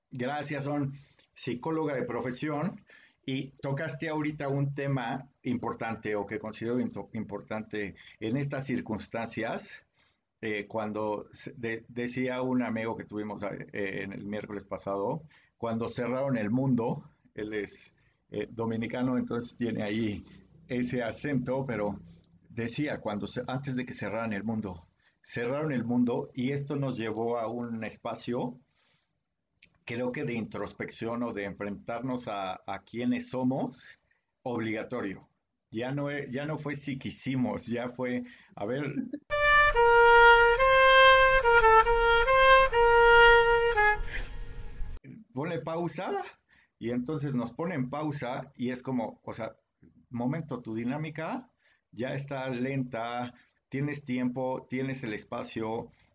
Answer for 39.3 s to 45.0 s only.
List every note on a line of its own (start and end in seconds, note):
39.30 39.72 D5
39.74 40.58 A#4
40.58 41.42 C5
41.43 41.61 A#4
41.61 41.83 A4
41.85 42.26 A#4
42.26 42.68 C5
42.71 43.75 A#4
43.75 43.96 G#4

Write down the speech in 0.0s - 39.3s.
Gracias, son psicóloga de profesión y tocaste ahorita un tema importante o que considero importante en estas circunstancias. Eh, cuando decía un amigo que tuvimos eh, en el miércoles pasado, cuando cerraron el mundo, él es eh, dominicano, entonces tiene ahí ese acento, pero decía, cuando antes de que cerraran el mundo, cerraron el mundo y esto nos llevó a un espacio creo que de introspección o de enfrentarnos a, a quiénes somos, obligatorio. Ya no, ya no fue si quisimos, ya fue, a ver,